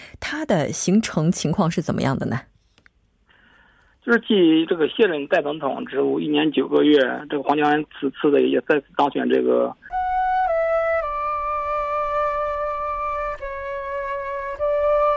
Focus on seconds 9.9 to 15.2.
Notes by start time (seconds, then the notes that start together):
9.90 F#5
10.47 E5
11.01 D5
13.40 C#5
14.58 D5